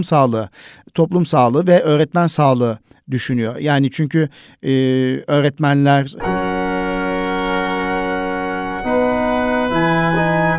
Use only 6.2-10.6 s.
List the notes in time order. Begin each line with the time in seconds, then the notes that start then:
6.20 F#3 C#4 A#4 F#5
8.83 B3 D#4 B4
9.70 E3 E4 G#5
10.15 D#4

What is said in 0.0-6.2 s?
sağlığı, toplum sağlığı ve öğretmen sağlığı düşünüyor. Yani çünkü e, öğretmenler